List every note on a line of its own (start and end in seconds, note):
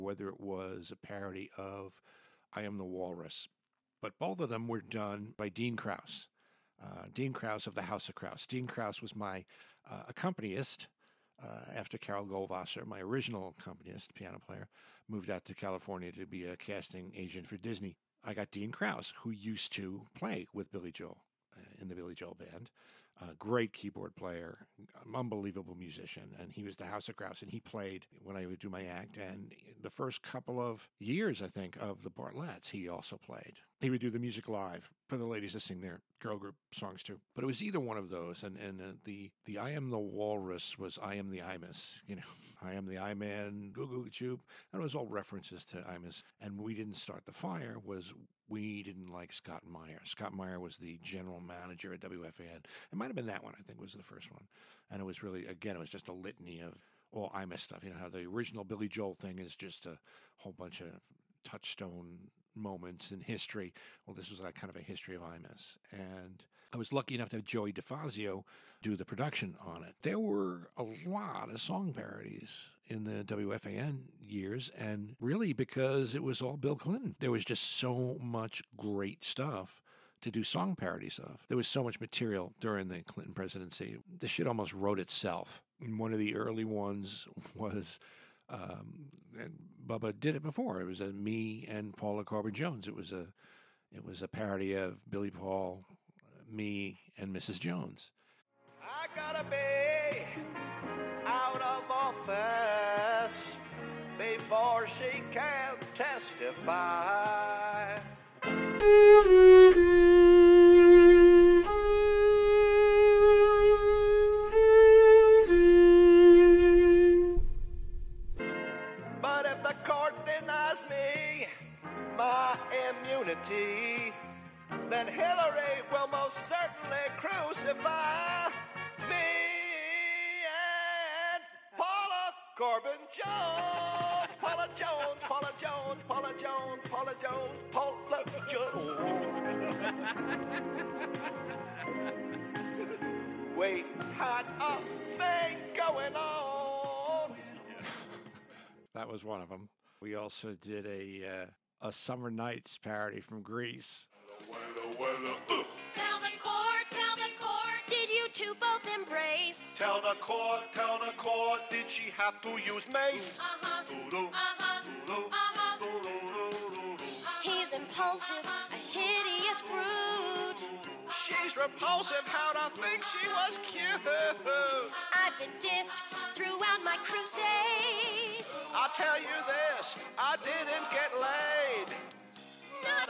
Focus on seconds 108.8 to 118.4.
108.80 109.25 G#4
109.25 109.72 F#4
109.73 111.64 F4
111.65 114.51 G#4
114.51 115.46 A4
115.47 117.37 F4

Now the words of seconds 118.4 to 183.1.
But if the court denies me my immunity, then Hillary will most certainly crucify me and Paula Corbin Jones. Paula Jones, Paula Jones, Paula Jones, Paula Jones, Paula Jones. Wait, had a thing going on. That was one of them. We also did a uh, a Summer Nights parody from Grease. Tell the court, tell the court, did you two both embrace? Tell the court, tell the court, did she have to use mace? Uh-huh, uh-huh, uh-huh. He's impulsive, a hideous brute. She's repulsive, how'd I think she was cute? I've been dissed throughout my crusade. I'll tell you this, I didn't get laid. Not